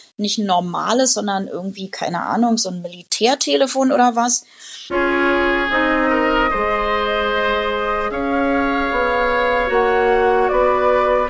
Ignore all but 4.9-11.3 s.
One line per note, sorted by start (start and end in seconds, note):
4.90 5.69 C#4
4.90 5.67 F4
4.90 6.09 G#4
4.90 5.70 C#5
5.70 6.50 C4
5.70 6.49 D#4
5.70 8.10 D#5
6.09 6.49 A#4
6.49 8.10 G#3
6.49 9.67 G#4
6.49 8.10 C5
8.10 8.90 C#4
8.10 10.52 C#5
8.10 9.71 F5
8.91 9.69 B3
9.67 10.49 A#3
9.67 11.27 F#4
9.67 10.48 F#5
10.48 11.29 B3
10.48 11.29 B4
10.48 11.28 D5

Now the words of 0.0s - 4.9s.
Nicht ein normales, sondern irgendwie, keine Ahnung, so ein Militärtelefon oder was.